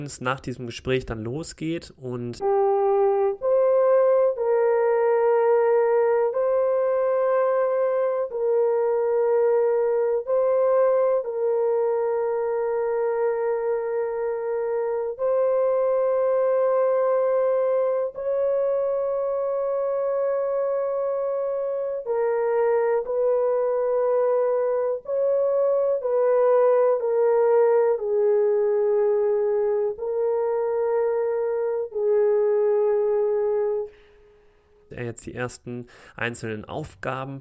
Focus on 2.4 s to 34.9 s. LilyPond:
\new Staff \with { instrumentName = "horn" } { \time 4/4 \tempo 4 = 61 g'4 c''4 ais'2 | c''2 ais'2 | c''4 ais'2.~ | ais'4 c''2. |
cis''1 | ais'4 b'2 cis''4 | b'4 ais'4 gis'2 | ais'2 gis'2 | }